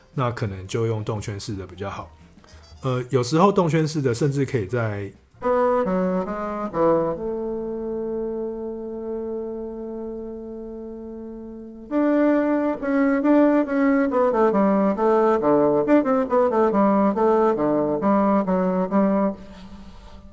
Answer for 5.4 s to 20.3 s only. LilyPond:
\new Staff \with { instrumentName = "bassoon" } { \time 4/4 \tempo 4 = 138 b4 fis4 gis4 e4 | a1~ | a1~ | a2. d'4~ |
d'4 cis'4 d'4 cis'4 | b8 a8 g4 a4 d4 | d'8 c'8 b8 a8 g4 a4 | d4 g4 fis4 g4 | }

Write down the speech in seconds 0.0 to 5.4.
那可能就用动圈式的比较好。呃，有时候动圈式的甚至可以在